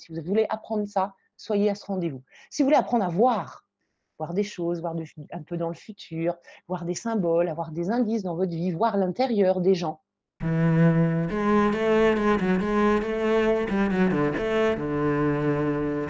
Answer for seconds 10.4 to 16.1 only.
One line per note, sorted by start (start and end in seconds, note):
10.41 11.29 E3
11.30 11.73 G#3
11.73 12.17 A3
12.17 12.39 G#3
12.39 12.59 F#3
12.59 13.02 G#3
13.02 13.67 A3
13.69 13.90 G3
13.90 14.11 F#3
14.11 14.33 D3
14.37 14.77 A3
14.77 16.08 D3